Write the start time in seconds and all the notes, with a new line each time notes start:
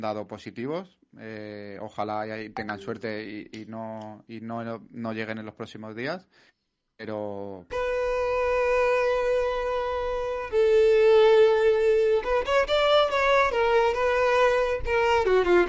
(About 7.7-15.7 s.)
7.71 B4
10.50 A4
12.23 B4
12.45 C#5
12.67 D5
13.10 C#5
13.51 A#4
13.94 B4
14.85 A#4
15.25 F#4
15.45 F4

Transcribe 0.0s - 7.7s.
dado positivos. Eh, ojalá tengan suerte y, y, no y no, no lleguen en los próximos días. Pero,